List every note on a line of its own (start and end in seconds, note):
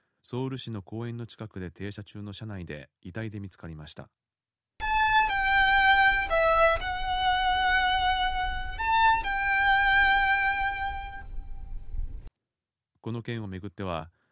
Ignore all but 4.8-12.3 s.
4.80 5.28 A5
5.28 6.28 G5
6.29 6.79 E5
6.80 8.78 F#5
8.78 9.23 A5
9.23 11.21 G5